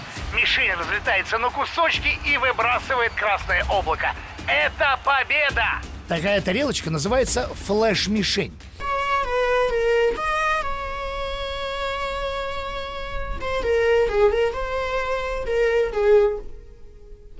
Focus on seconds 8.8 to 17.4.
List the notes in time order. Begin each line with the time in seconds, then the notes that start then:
8.80 C#5
9.24 B4
9.69 A#4
10.16 D#5
10.62 C#5
13.40 C5
13.63 A#4
14.08 G#4
14.31 A#4
14.53 C5
15.46 A#4
15.92 G#4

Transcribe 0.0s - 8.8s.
Мишень разлетается на кусочки и выбрасывает красное облако. Это победа! Такая тарелочка называется флеш-мишень.